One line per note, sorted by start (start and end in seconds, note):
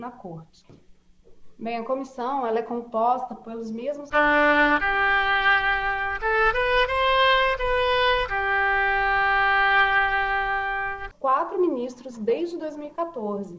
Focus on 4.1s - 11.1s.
4.12 4.80 D4
4.80 6.19 G4
6.21 6.53 A4
6.53 6.87 B4
6.87 7.57 C5
7.59 8.28 B4
8.29 11.08 G4